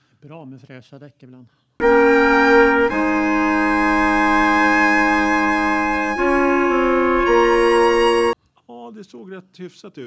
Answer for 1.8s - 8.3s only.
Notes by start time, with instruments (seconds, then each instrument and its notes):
1.80 bassoon A#3, clarinet C#4, trumpet A#4, violin G5
2.88 bassoon G#3, clarinet D#4, trumpet C5, violin G#5
6.15 bassoon C#4, clarinet F4, trumpet C#5
6.68 bassoon C4
7.25 bassoon A#3, violin A#5